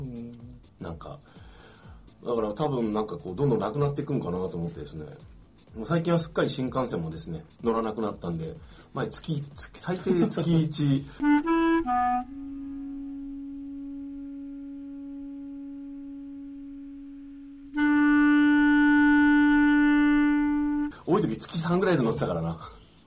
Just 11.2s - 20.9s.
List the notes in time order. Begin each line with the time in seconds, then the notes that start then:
11.20 D4
11.43 E4
11.84 B3
12.22 C#4
17.74 D4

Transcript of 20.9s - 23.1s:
多い時月3ぐらいで乗ってたからな。